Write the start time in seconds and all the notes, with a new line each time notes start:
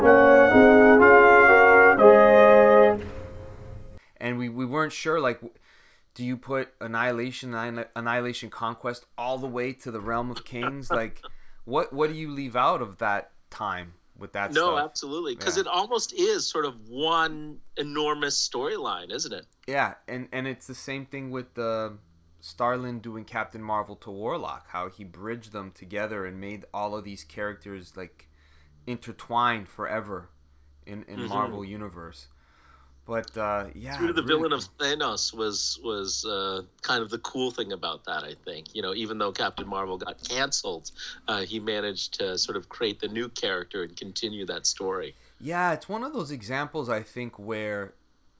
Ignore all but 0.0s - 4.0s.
0.00 A#3 C#4 C#5 F#5
0.49 C4 D#4 G#4
0.98 C#4 F4 F5
1.48 F#4 A#4
1.97 G#3 G#4 C5 D#5